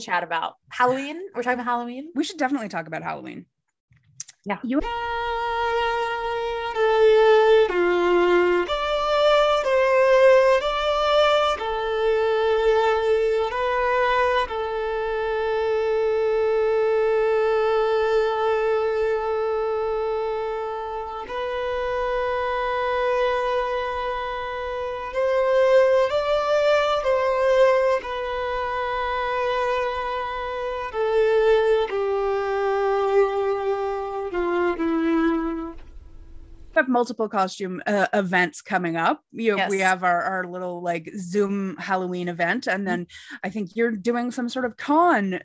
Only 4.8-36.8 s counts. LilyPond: \new Staff \with { instrumentName = "violin" } { \time 4/4 \tempo 4 = 62 ais'2 a'4 f'4 | d''4 c''4 d''4 a'4~ | a'4 b'4 a'2~ | a'1~ |
a'4 b'2.~ | b'4 c''4 d''4 c''4 | b'2. a'4 | g'2~ g'8 f'8 e'4 | }